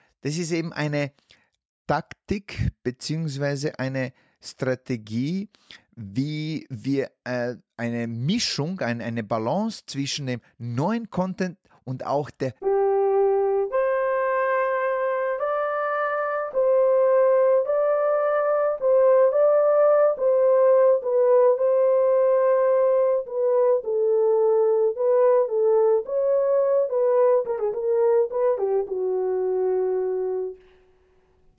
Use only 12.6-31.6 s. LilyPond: \new Staff \with { instrumentName = "horn" } { \time 4/4 \tempo 4 = 107 g'2 c''2~ | c''4 d''2 c''4~ | c''4 d''2 c''4 | d''4. c''4. b'4 |
c''2. b'4 | a'2 b'4 a'4 | cis''4. b'4 ais'16 gis'16 ais'4 | b'8 g'8 fis'2. | }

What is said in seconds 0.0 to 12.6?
Das ist eben eine Taktik beziehungsweise eine Strategie, wie wir äh, eine Mischung, ein, eine Balance zwischen dem neuen Content und auch der